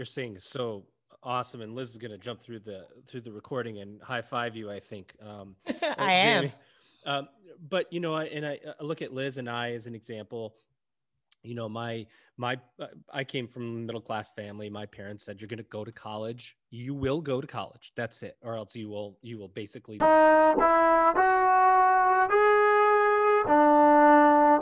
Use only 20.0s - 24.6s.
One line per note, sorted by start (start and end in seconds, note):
20.00 20.56 D#4
20.59 21.15 E4
21.15 22.29 F#4
22.29 23.45 G#4
23.47 24.61 D4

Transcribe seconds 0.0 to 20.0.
saying is so awesome, and Liz is going to jump through the through the recording and high five you. I think. Um, I am. Um, but you know, I, and I, I look at Liz and I as an example you know my my uh, i came from a middle class family. My parents said you're going to go to college. You will go to college. That's it. Or else you will you will basically